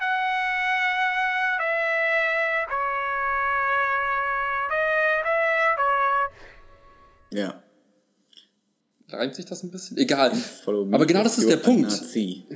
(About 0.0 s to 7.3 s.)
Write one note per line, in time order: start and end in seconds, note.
0.00 1.59 F#5
1.59 2.66 E5
2.70 4.69 C#5
4.69 5.23 D#5
5.24 5.77 E5
5.77 6.30 C#5